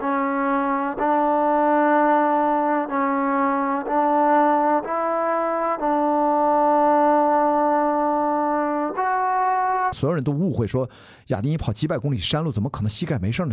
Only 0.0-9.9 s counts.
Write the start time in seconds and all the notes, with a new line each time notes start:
0.00 C#4
0.99 D4
2.88 C#4
3.86 D4
4.84 E4
5.79 D4
8.96 F#4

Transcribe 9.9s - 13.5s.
所有人都误会说亚迪你跑几百公里山路怎么可能膝盖没事呢？